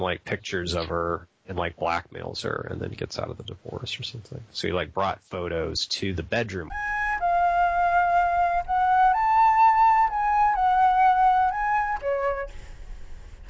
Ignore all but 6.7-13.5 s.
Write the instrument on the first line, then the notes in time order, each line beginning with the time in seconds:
flute
6.70 G#5
7.20 F5
8.66 F#5
9.13 A5
10.09 G#5
10.54 F#5
11.50 G#5
12.01 C#5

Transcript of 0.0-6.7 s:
like pictures of her and like blackmails her, and then he gets out of the divorce or something. So he like brought photos to the bedroom